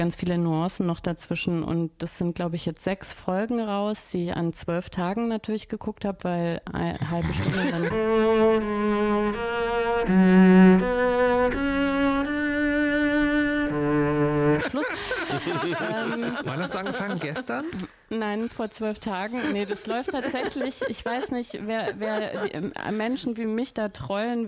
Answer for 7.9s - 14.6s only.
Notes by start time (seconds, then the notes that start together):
7.90 A3
8.61 G#3
9.34 A#3
10.07 F#3
10.79 B3
11.54 C#4
12.25 D4
13.70 D3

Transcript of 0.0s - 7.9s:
ganz viele Nuancen noch dazwischen und das sind, glaube ich, jetzt sechs Folgen raus, die ich an zwölf Tagen natürlich geguckt habe, weil eine halbe Stunde dann